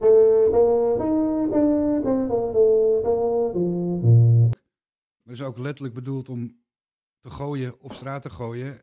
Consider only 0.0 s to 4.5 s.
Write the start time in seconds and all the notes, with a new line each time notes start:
0.01 A3
0.52 A#3
0.99 D#4
1.52 D4
2.04 C4
2.29 A#3
2.53 A3
3.03 A#3
3.53 F3
4.02 A#2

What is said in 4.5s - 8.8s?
Maar het is ook letterlijk bedoeld om te gooien, op straat te gooien.